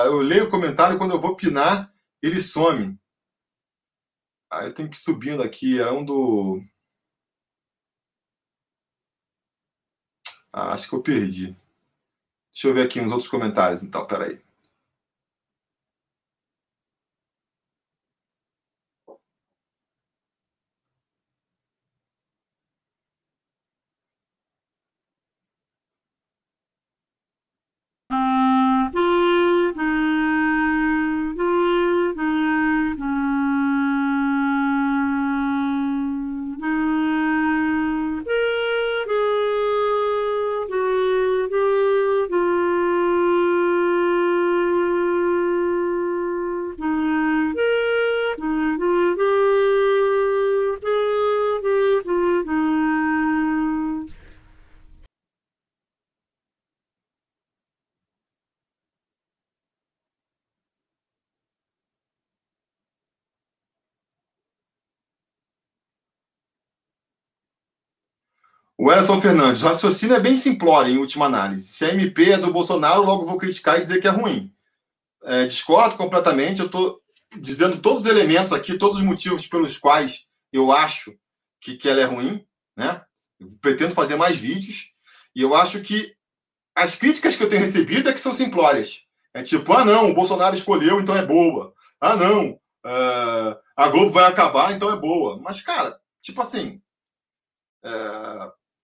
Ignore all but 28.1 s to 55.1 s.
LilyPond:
\new Staff \with { instrumentName = "clarinet" } { \time 4/4 \tempo 4 = 74 c'4 f'4 dis'2 | f'4 dis'4 cis'2~ | cis'2~ cis'8 dis'4.~ | dis'8 ais'4 gis'2 fis'8~ |
fis'8 g'4 f'2~ f'8~ | f'2. dis'4 | ais'4 dis'8 f'8 g'2 | gis'4 g'8 f'8 dis'2 | }